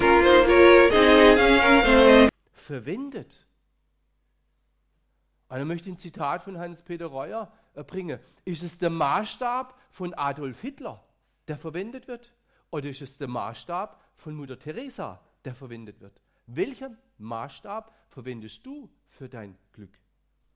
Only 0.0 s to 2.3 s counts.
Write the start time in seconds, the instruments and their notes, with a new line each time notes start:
0.00 cello A#3, viola C#4, violin F4 A#4
0.23 viola D#4, violin C5
0.45 viola F4, violin A#4 C#5
0.90 cello C4, viola D#4, violin G#4 D#5
1.36 viola C#4, cello C#4, violin F5
1.60 violin A#4
1.83 cello A3, viola C4, violin C5
2.06 violin D#5